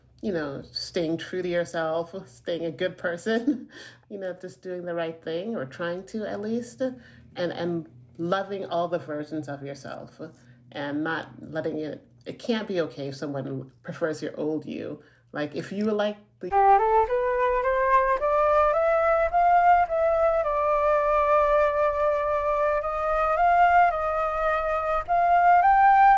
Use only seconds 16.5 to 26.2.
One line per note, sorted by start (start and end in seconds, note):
16.51 16.78 G4
16.78 17.06 A4
17.08 17.62 B4
17.62 18.18 C5
18.19 18.73 D5
18.73 19.29 E5
19.30 19.86 F5
19.87 20.43 E5
20.43 22.81 D5
22.81 23.36 D#5
23.36 23.90 F5
23.90 25.03 D#5
25.07 25.62 F5
25.62 26.17 G5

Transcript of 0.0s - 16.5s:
you know, staying true to yourself, staying a good person, you know, just doing the right thing or trying to at least, and and loving all the versions of yourself, and not letting it. It can't be okay if someone prefers your old you. Like if you like the